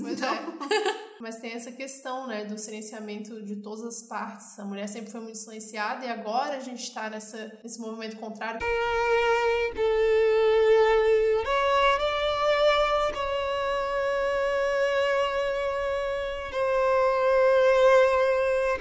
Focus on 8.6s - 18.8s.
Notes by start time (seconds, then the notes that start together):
8.60 A#4
9.76 A4
11.45 C#5
11.99 D5
13.14 C#5
16.52 C5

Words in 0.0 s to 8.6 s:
Pois então, é. Mas tem essa questão, né, do silenciamento de todas as partes. A mulher sempre foi muito silenciada e agora a gente tá nessa, nesse movimento contrário,